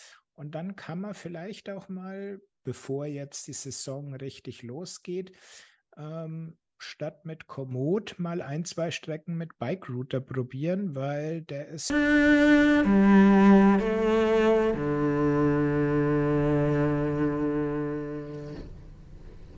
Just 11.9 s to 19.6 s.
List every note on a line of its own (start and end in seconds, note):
11.90 12.84 D4
12.84 13.79 G3
13.79 14.73 A3
14.73 18.55 D3